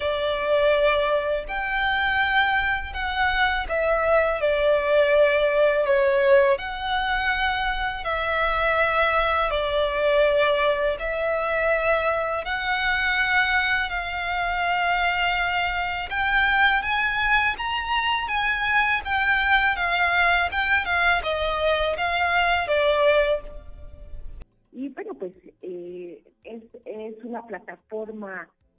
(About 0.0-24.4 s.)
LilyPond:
\new Staff \with { instrumentName = "violin" } { \time 4/4 \tempo 4 = 82 d''2 g''2 | fis''4 e''4 d''2 | cis''4 fis''2 e''4~ | e''4 d''2 e''4~ |
e''4 fis''2 f''4~ | f''2 g''4 gis''4 | ais''4 gis''4 g''4 f''4 | g''8 f''8 dis''4 f''4 d''4 | }